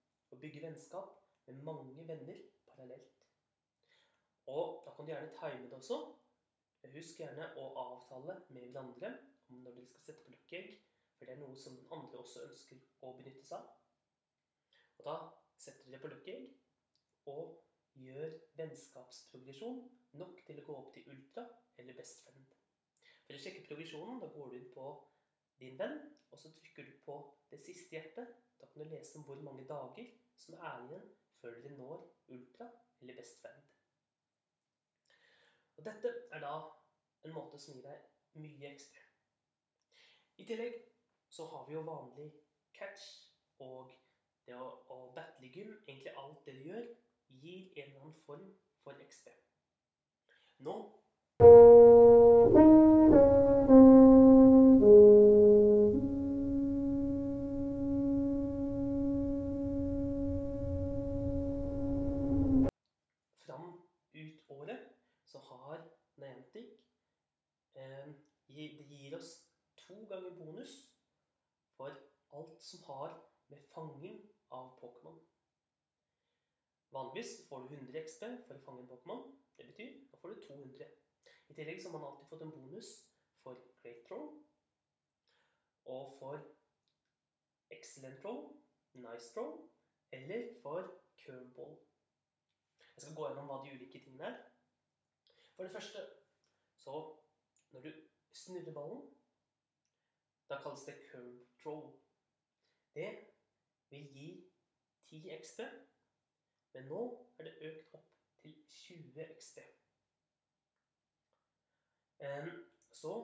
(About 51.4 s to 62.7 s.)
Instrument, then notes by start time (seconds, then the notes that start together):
tuba
51.40 A#3
52.54 D#4
53.11 C#4
53.67 C4
54.80 G#3
55.92 C#4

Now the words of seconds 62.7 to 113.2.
fram ut året, så har Niantic eh, Det gir oss to ganger bonus for alt som har med fanging av Pokémon. Vanligvis får du 100 XP for å fange en Pokémon. Det betyr da får du 200. I tillegg så har man alltid fått en bonus for Great Throw og for Excellent roll, Nice roll eller for Curveball. Jeg skal gå gjennom hva de ulike tingene er. For det første så Når du snurrer ballen, da kalles det curve throw. Det vil gi 10 XP, men nå er det økt opp til 20 XP. Så